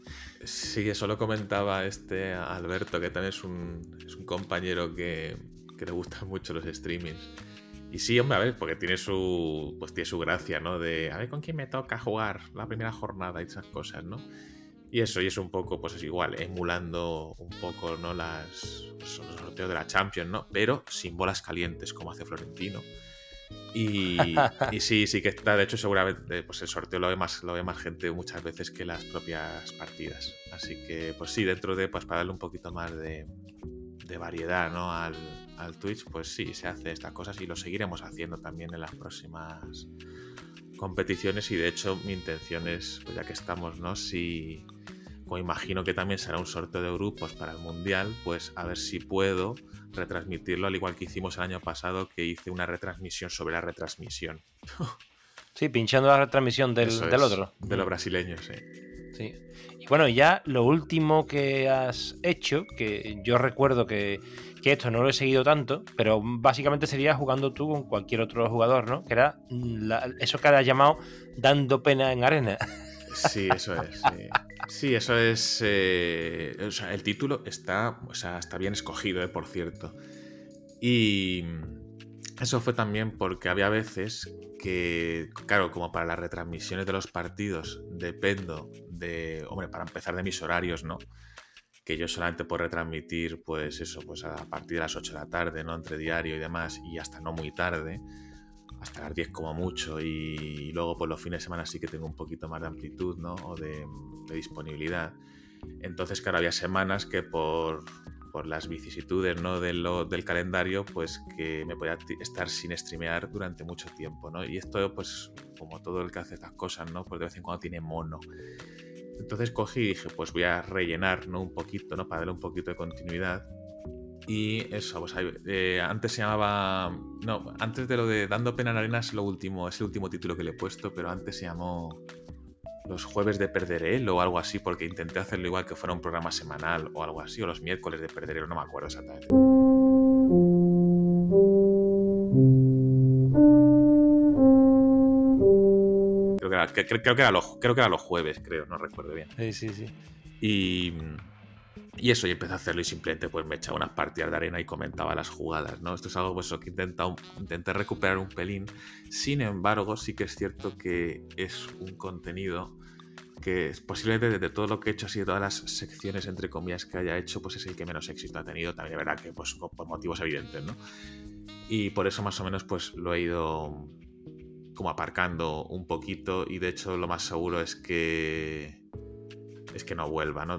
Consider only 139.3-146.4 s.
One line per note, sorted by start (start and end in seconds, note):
139.30 140.28 C4
140.28 141.30 F3
141.30 142.31 G3
142.31 143.33 C3
143.34 144.35 D4
144.36 145.37 C4
145.39 146.39 G3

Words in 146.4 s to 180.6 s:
Creo que era, creo que era, los, creo que era los jueves, creo, no recuerdo bien. Sí, sí, sí. Y y eso, y empecé a hacerlo y simplemente pues me echaba unas partidas de arena y comentaba las jugadas, ¿no? Esto es algo pues, que intenta, intenté recuperar un pelín. Sin embargo, sí que es cierto que es un contenido que posiblemente de todo lo que he hecho, así de todas las secciones, entre comillas, que haya hecho, pues es el que menos éxito ha tenido. También de verdad que pues por motivos evidentes, ¿no? Y por eso más o menos pues lo he ido como aparcando un poquito y de hecho lo más seguro es que es que no vuelva, ¿no?